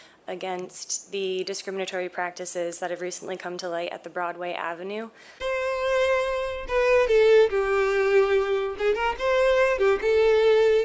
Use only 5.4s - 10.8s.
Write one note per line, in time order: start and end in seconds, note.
5.40 6.66 C5
6.68 7.07 B4
7.07 7.49 A4
7.50 8.75 G4
8.78 8.94 G#4
8.94 9.15 A#4
9.18 9.78 C5
9.78 9.99 G4
10.01 10.85 A4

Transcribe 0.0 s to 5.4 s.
against the discriminatory practices that have recently come to light at the Broadway Avenue.